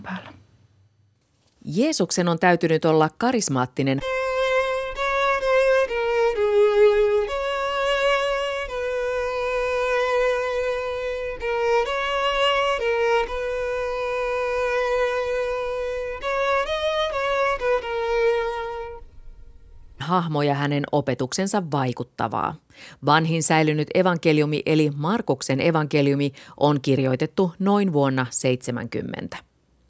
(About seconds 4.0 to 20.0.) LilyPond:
\new Staff \with { instrumentName = "violin" } { \time 4/4 \tempo 4 = 128 c''2 cis''4 c''4 | ais'4 gis'2 cis''4~ | cis''2 b'2~ | b'2.~ b'8. ais'16~ |
ais'8. cis''2 ais'4 b'16~ | b'1~ | b'2 cis''4 dis''4 | cis''4 b'8 ais'2~ ais'8 | }